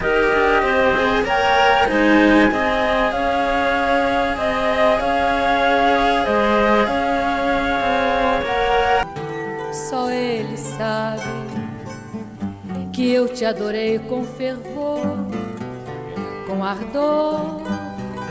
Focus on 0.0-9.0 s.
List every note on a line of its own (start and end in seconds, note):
0.00 0.32 D#4
0.00 0.94 G4
0.00 0.62 A#4
0.00 1.23 D#5
0.32 0.62 D4
0.62 1.23 C4
0.62 1.25 C5
0.95 1.24 G#4
1.23 1.86 A#3
1.23 1.86 A#4
1.23 1.87 C#5
1.23 1.88 G5
1.86 2.51 G#3
1.86 2.48 D#4
1.86 2.50 C5
1.86 3.11 G#5
2.50 3.12 C4
2.50 8.44 G#4
2.50 3.13 D#5
3.11 4.37 C#4
3.11 4.37 C#5
3.11 4.36 F5
4.37 4.99 C4
4.37 4.99 D#5
4.37 5.00 D#5
4.99 6.25 C#4
4.99 6.23 C#5
4.99 6.25 F5
6.23 6.87 G#3
6.23 6.86 C5
6.23 6.86 D#5
6.86 7.80 C#4
6.86 9.03 C#5
6.86 8.42 F5
7.80 8.41 C4
8.41 9.03 A#3
8.41 9.03 A#4
8.41 9.03 F#5